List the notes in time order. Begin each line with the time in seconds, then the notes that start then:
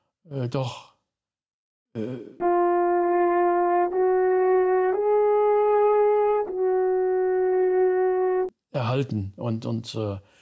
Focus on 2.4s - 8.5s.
2.40 F4
3.91 F#4
4.93 G#4
6.47 F#4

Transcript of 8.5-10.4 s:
erhalten. Und, und, äh,